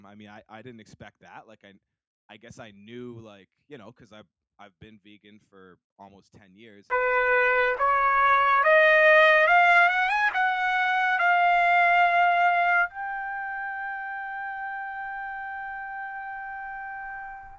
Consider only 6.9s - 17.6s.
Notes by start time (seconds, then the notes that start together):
6.90 B4
7.78 C#5
8.63 D#5
9.47 F5
9.88 F#5
10.09 G#5
10.33 F#5
11.19 F5
12.89 G5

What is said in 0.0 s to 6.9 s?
I mean, I, I didn't expect that. Like, I I guess I knew, like you know, because I've I've been vegan for almost ten years,